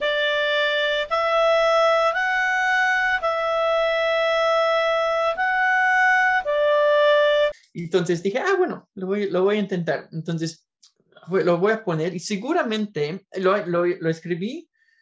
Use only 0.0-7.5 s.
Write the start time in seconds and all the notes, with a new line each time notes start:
0.00 D5
1.10 E5
2.13 F#5
3.21 E5
5.36 F#5
6.44 D5